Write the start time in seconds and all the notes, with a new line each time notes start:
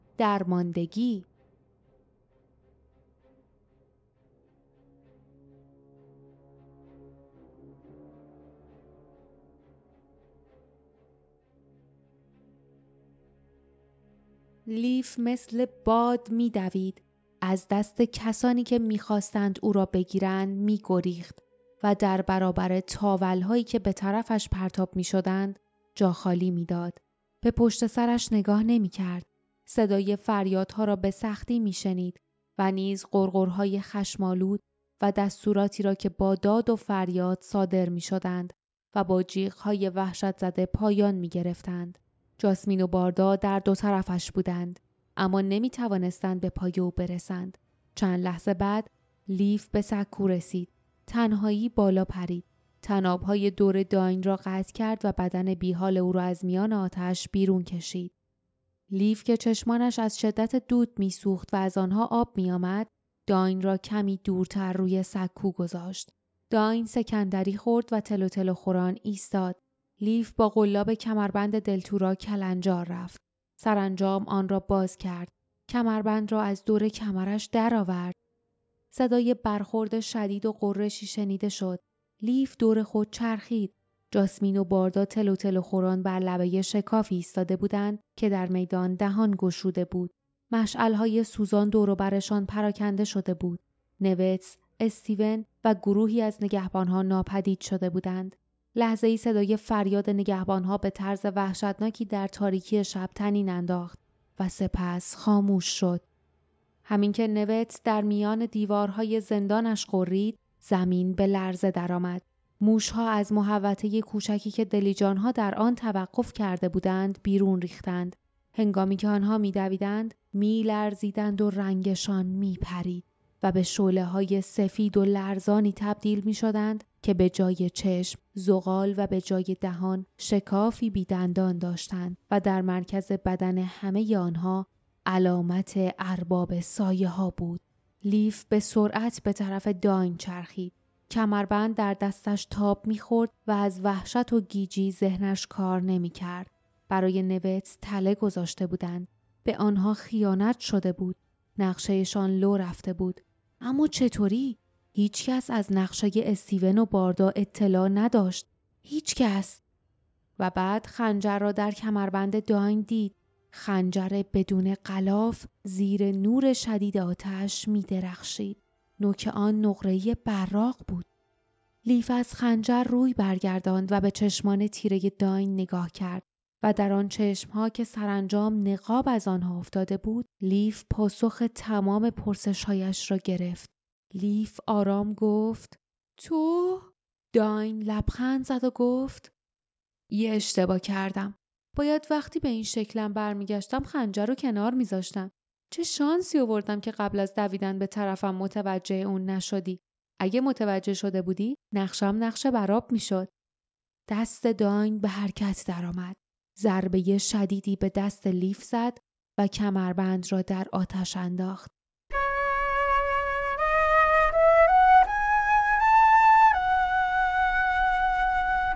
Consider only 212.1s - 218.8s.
212.12 C#5
213.57 D#5
214.32 E5
214.67 F#5
215.06 G#5
215.79 A5
216.53 F#5